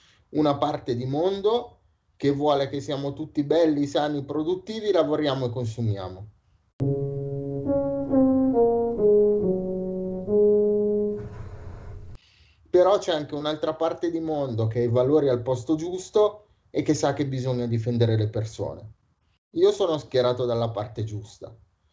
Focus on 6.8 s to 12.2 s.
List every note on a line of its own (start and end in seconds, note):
6.80 7.65 C#3
7.65 8.08 C#4
8.10 8.53 C4
8.53 8.96 A#3
8.97 9.40 G#3
9.41 10.27 F#3
10.27 11.14 G#3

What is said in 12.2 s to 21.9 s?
Però c'è anche un'altra parte di mondo che ha i valori al posto giusto e che sa che bisogna difendere le persone. Io sono schierato dalla parte giusta.